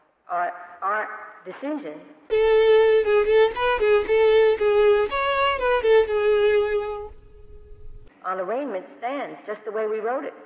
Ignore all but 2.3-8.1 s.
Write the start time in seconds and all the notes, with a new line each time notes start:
2.30 A4
3.04 G#4
3.26 A4
3.55 B4
3.79 G#4
4.07 A4
4.58 G#4
5.10 C#5
5.59 B4
5.82 A4
6.07 G#4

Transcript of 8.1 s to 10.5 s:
on arraignment stands just the way we wrote it.